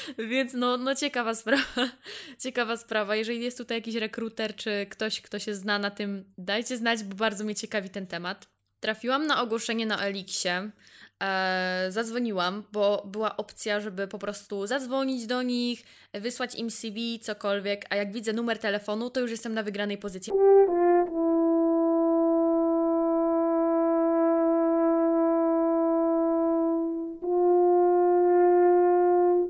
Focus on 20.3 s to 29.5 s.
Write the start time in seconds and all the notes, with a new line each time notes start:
20.30 G4
20.67 F4
21.06 E4
27.22 F4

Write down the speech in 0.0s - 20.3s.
więc no, no ciekawa sprawa, ciekawa sprawa. Jeżeli jest tutaj jakiś rekruter, czy ktoś, kto się zna na tym, dajcie znać, bo bardzo mnie ciekawi ten temat. Trafiłam na ogłoszenie na Elixie, e, zadzwoniłam, bo była opcja, żeby po prostu zadzwonić do nich, wysłać im CV, cokolwiek, a jak widzę numer telefonu, to już jestem na wygranej pozycji.